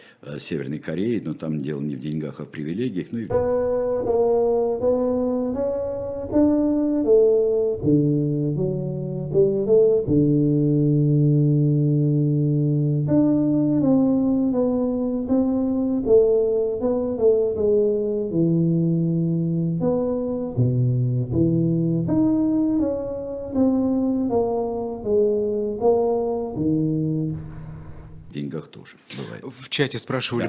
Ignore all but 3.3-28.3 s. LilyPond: \new Staff \with { instrumentName = "tuba" } { \time 4/4 \tempo 4 = 80 b4 ais4 b4 cis'4 | d'4 a4 d4 fis4 | g8 a8 d2.~ | d4 d'4 c'4 b4 |
c'4 a4 b8 a8 gis4 | e2 b4 b,4 | e4 dis'4 cis'4 c'4 | ais4 gis4 ais4 dis4 | }